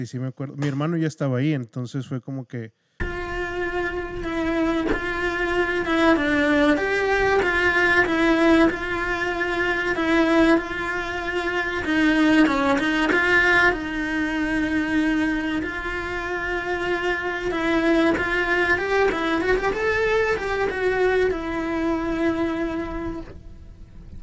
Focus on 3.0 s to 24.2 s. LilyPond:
\new Staff \with { instrumentName = "cello" } { \time 4/4 \tempo 4 = 95 f'2 e'4 f'4~ | f'8 e'8 d'4 g'4 f'4 | e'4 f'2 e'4 | f'2 dis'4 cis'8 dis'8 |
f'4 dis'2. | f'2. e'4 | f'4 g'8 e'8 fis'16 g'16 a'4 g'8 | fis'4 e'2. | }